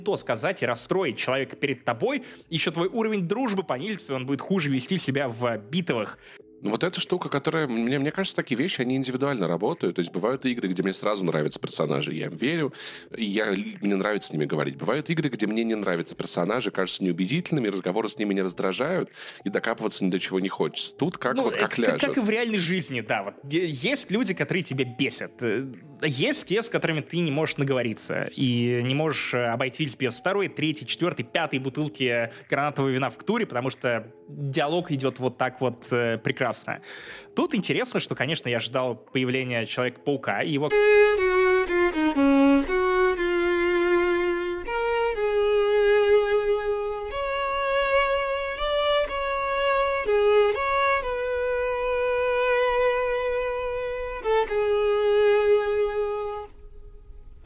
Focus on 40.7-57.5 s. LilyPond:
\new Staff \with { instrumentName = "violin" } { \time 4/4 \tempo 4 = 122 gis'4 fis'4 f'8 dis'8 cis'4 | fis'4 f'2. | ais'4 gis'2.~ | gis'4 cis''2. |
d''4 cis''2 gis'4 | cis''4 b'2.~ | b'2.~ b'8 a'8 | gis'1 | }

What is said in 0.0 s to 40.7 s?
то сказать и расстроить человека перед тобой, еще твой уровень дружбы понизится, он будет хуже вести себя в битвах. Ну, вот эта штука, которая... Мне, мне кажется, такие вещи, они индивидуально работают. То есть бывают игры, где мне сразу нравятся персонажи, я им верю, я, мне нравится с ними говорить. Бывают игры, где мне не нравятся персонажи, кажутся неубедительными, разговоры с ними не раздражают, и докапываться ни до чего не хочется. Тут как ну, вот как ляжет. Как и в реальной жизни, да. Вот есть люди, которые тебя бесят. Есть те, с которыми ты не можешь наговориться, и не можешь э, обойтись без второй, третьей, четвертой, пятой бутылки гранатового вина в ктуре, потому что диалог идет вот так вот э, прекрасно. Тут интересно, что, конечно, я ждал появления Человека-паука, его,